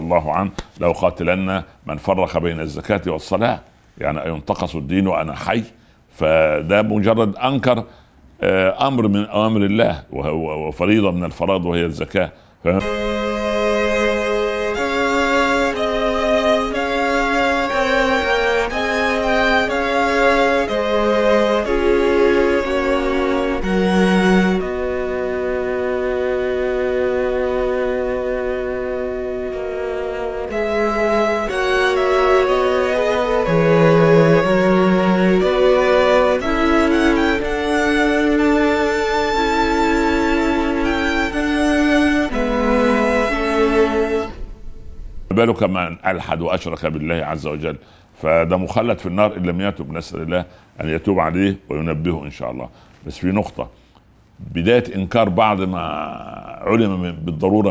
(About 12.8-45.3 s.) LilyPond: <<
  \new Staff \with { instrumentName = "violin" } { \time 4/4 \tempo 4 = 61 dis''2 f''4 dis''4 | f''4 g''4 gis''8 g''8 f''4 | dis''4 cis''2 fis''4 | dis''1~ |
dis''2 e''4 fis''8 e''8 | dis''4 cis''2 d''4 | e''8 fis''16 g''16 fis''4 a''2~ | a''8 g''8 fis''4 e''2 | }
  \new Staff \with { instrumentName = "violin" } { \time 4/4 c''2 cis''4 dis''4 | cis''2 dis''4 cis''4 | c''4 gis'4 fis'4 ais'4 | b'1~ |
b'2. cis''4~ | cis''8 b'4. ais'4 b'4 | a'1~ | a'2 b'4 a'4 | }
  \new Staff \with { instrumentName = "viola" } { \time 4/4 gis'1~ | gis'4 ais'4 gis'2~ | gis'4 f'4 cis'4 fis'4~ | fis'1~ |
fis'2 gis'4 fis'4~ | fis'8 gis'16 a'16 gis'4 fis'2 | e'4 d'2 e'4~ | e'4 d'4 b4 cis'4 | }
  \new Staff \with { instrumentName = "cello" } { \time 4/4 gis2 cis'4 c'4 | cis'4 c'8 ais8 c'4 cis'4 | gis4 cis'4 ais4 fis4 | b1~ |
b4 ais4 gis4 ais4 | b4 e4 fis4 b4 | cis'4 d'2 cis'4~ | cis'4 d'4 gis4 a4 | }
>>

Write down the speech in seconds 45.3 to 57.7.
بالك من ألحد وأشرك بالله عز وجل؟ فده مخلد في النار إن لم يتب نسال الله أن يتوب عليه وينبهه إن شاء الله. بس في نقطة بداية إنكار بعض ما علم بالضرورة